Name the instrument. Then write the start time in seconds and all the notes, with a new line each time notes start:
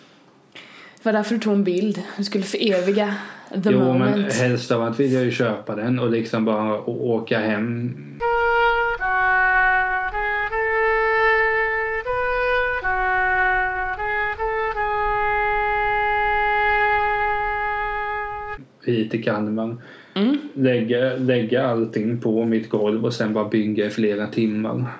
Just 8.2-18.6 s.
oboe
8.20 A#4
8.99 F#4
10.12 G#4
10.50 A4
12.05 B4
12.82 F#4
13.97 G#4
14.37 A4
14.75 G#4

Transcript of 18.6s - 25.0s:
hit till Kalmar. Mm. Lägga, lägga allting på mitt golv och sen bara bygga i flera timmar.